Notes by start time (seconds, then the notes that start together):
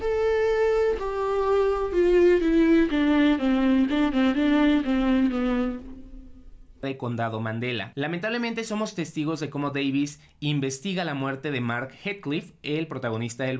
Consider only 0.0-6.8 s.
0.00 A4
0.99 G4
1.92 F4
2.41 E4
2.90 D4
3.38 C4
3.90 D4
4.12 C4
4.35 D4
4.84 C4
5.30 B3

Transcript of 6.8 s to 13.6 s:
de Condado Mandela. Lamentablemente somos testigos de cómo Davis investiga la muerte de Mark Heathcliff, el protagonista del